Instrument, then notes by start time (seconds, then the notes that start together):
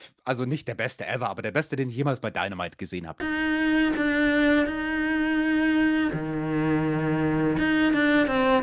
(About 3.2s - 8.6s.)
cello
3.20 D#4
3.96 D4
4.66 D#4
6.12 D#3
7.58 D#4
7.93 D4
8.26 C4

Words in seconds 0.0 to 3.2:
Also nicht der beste ever, aber der beste, den ich jemals bei Dynamite gesehen habe.